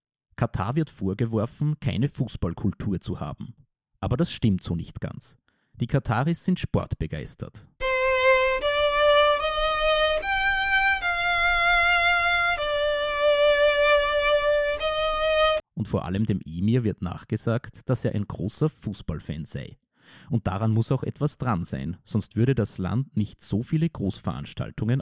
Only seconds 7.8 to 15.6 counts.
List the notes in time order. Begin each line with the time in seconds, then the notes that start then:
7.80 C5
8.61 D5
9.39 D#5
10.21 G5
11.01 F5
12.57 D5
14.80 D#5